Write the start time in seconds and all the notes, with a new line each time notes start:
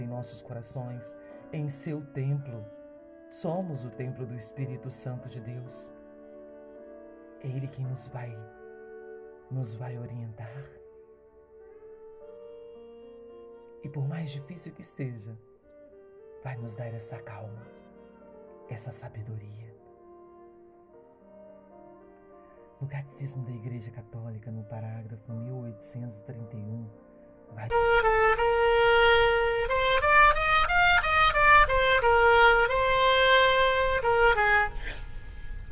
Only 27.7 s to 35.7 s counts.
27.70 A#4
28.02 A4
28.37 A#4
29.68 C5
30.01 D5
30.34 D#5
30.68 F5
31.02 D#5
31.33 D5
31.68 C5
32.02 A#4
32.68 C5
34.02 A#4
34.35 G#4